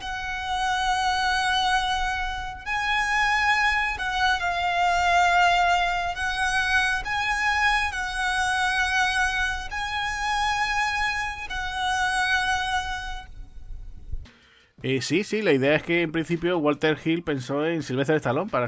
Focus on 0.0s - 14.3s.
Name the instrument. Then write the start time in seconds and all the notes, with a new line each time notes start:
violin
0.00 F#5
2.65 G#5
3.98 F#5
4.40 F5
6.14 F#5
7.05 G#5
7.92 F#5
9.71 G#5
11.49 F#5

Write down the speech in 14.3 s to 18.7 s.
Sí, sí, la idea es que en principio Walter Hill pensó en Sylvester Stallone para